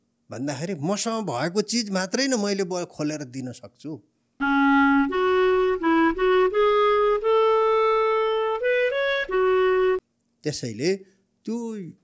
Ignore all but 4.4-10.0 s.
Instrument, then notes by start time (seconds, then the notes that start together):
clarinet
4.40 C#4
5.08 F#4
5.79 E4
6.14 F#4
6.50 G#4
7.21 A4
8.61 B4
8.91 C#5
9.28 F#4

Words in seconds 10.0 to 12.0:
त्यसैले त्यो